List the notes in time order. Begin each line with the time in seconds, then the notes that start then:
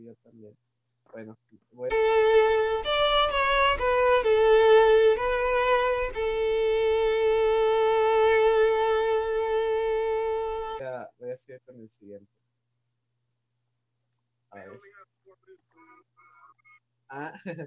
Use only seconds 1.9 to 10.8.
1.90 A4
2.84 D5
3.30 C#5
3.78 B4
4.23 A4
5.16 B4
6.14 A4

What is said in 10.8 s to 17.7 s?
a, voy a seguir con el siguiente. A ver. Ah,